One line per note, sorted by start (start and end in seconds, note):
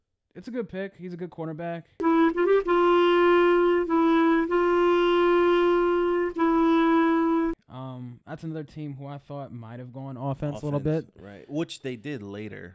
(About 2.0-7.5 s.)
2.00 2.31 E4
2.34 2.45 F4
2.45 2.61 G4
2.65 3.86 F4
3.86 4.47 E4
4.47 6.31 F4
6.35 7.54 E4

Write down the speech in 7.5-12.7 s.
Um, that's another team who I thought might have gone offense, a little bit. Right? Which they did later.